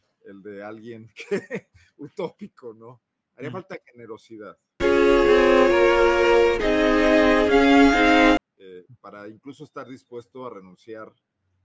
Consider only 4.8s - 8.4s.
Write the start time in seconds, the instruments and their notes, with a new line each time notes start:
4.80 cello C#4, viola F4, violin G#4 C#5
5.27 cello C4
5.70 cello A#3, violin A#4
6.59 cello C4, viola D#4, violin G#4 D#5
7.47 cello C#4, viola C#4, violin F5
7.93 cello C4, viola D#4